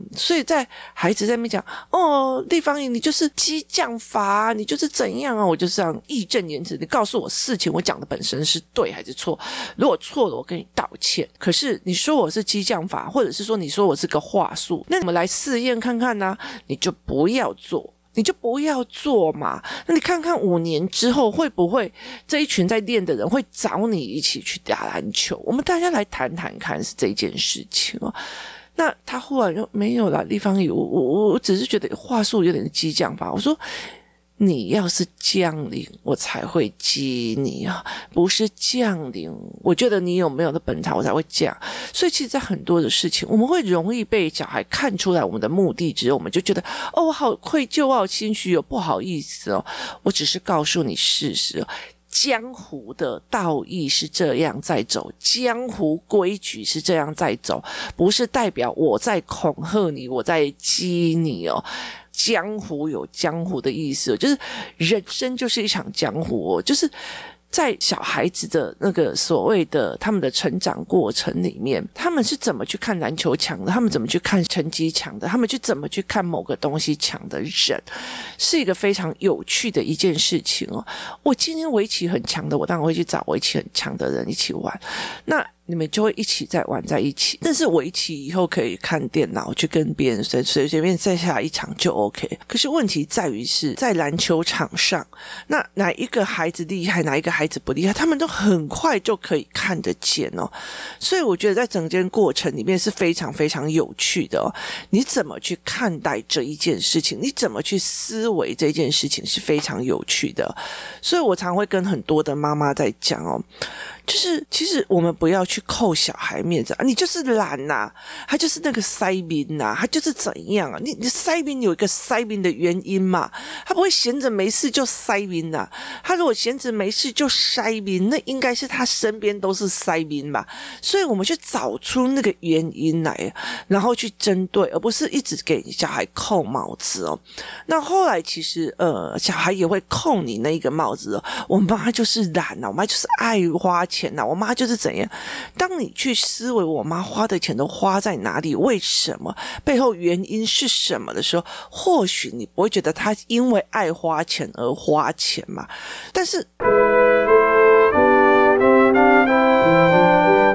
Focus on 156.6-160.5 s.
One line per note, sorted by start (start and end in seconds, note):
156.60 157.26 G#3
156.60 157.92 E4
156.60 157.26 B4
156.60 157.27 B4
157.26 157.92 A3
157.26 157.94 A4
157.26 157.91 C5
157.91 158.60 B3
157.91 158.58 D4
157.91 159.26 G4
157.91 158.57 D5
158.59 158.93 C4
158.59 159.59 C4
158.59 158.92 E5
158.94 159.27 D4
158.94 159.26 F5
159.26 159.90 E4
159.26 160.22 C5
159.26 160.54 G5
159.62 159.93 E3
159.90 160.25 F3
159.90 160.54 D4
160.22 160.54 G3
160.22 160.54 B4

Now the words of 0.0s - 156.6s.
所以在孩子在那边讲哦，地方你就是激将法，你就是怎样啊？我就是这样义正言辞，你告诉我事情我讲的本身是对还是错？如果错了，我跟你道歉。可是你说我是激将法，或者是说你说我是个话术，那我们来试验看看呢？你就不要做。你就不要做嘛，那你看看五年之后会不会这一群在练的人会找你一起去打篮球？我们大家来谈谈看是这件事情哦。那他忽然就没有了，地方有我我我只是觉得话术有点激将吧。我说。你要是降临，我才会激你啊！不是降临，我觉得你有没有的本事，我才会降。所以，其实，在很多的事情，我们会容易被小孩看出来我们的目的，之后我们就觉得哦，我好愧疚，我好心虚哦，不好意思哦。我只是告诉你事实，江湖的道义是这样在走，江湖规矩是这样在走，不是代表我在恐吓你，我在激你哦。江湖有江湖的意思，就是人生就是一场江湖哦，就是在小孩子的那个所谓的他们的成长过程里面，他们是怎么去看篮球强的，他们怎么去看成绩强的，他们去怎么去看某个东西强的人，是一个非常有趣的一件事情哦。我今天围棋很强的，我当然会去找围棋很强的人一起玩。那。你们就会一起在玩在一起，但是围棋以后可以看电脑去跟别人随随随便再下一场就 OK。可是问题在于是在篮球场上，那哪一个孩子厉害，哪一个孩子不厉害，他们都很快就可以看得见哦。所以我觉得在整件过程里面是非常非常有趣的哦。你怎么去看待这一件事情？你怎么去思维这件事情是非常有趣的。所以我常会跟很多的妈妈在讲哦。就是，其实我们不要去扣小孩面子啊！你就是懒呐、啊，他就是那个塞宾呐，他就是怎样啊？你你塞宾有一个塞宾的原因嘛？他不会闲着没事就塞宾呐。他如果闲着没事就塞宾，那应该是他身边都是塞宾吧？所以我们去找出那个原因来，然后去针对，而不是一直给小孩扣帽子哦。那后来其实呃，小孩也会扣你那一个帽子哦。我妈就是懒呐，我妈就是爱花钱呐，我妈就是怎样？当你去思维我妈花的钱都花在哪里，为什么背后原因是什么的时候，或许你不会觉得她因为爱花钱而花钱嘛？但是。